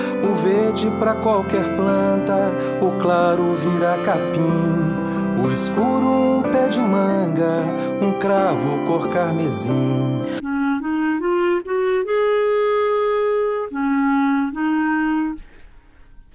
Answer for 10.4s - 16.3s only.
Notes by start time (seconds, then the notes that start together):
10.40 C#4
10.80 D#4
11.20 F4
11.65 F#4
12.04 G#4
13.70 C#4
14.52 D#4